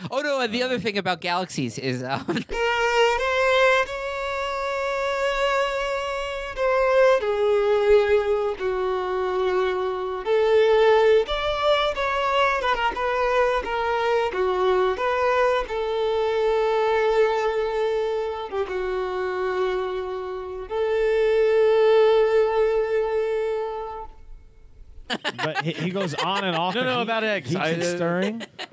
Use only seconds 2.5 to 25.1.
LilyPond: \new Staff \with { instrumentName = "violin" } { \time 4/4 \tempo 4 = 89 ais'4 c''4 cis''2~ | cis''2 c''4 gis'4~ | gis'4 fis'2~ fis'8 a'8~ | a'4 d''4 cis''4 b'16 ais'16 b'8~ |
b'8 ais'4 fis'4 b'4 a'8~ | a'2.~ a'8. g'16 | fis'2. a'4~ | a'1 | }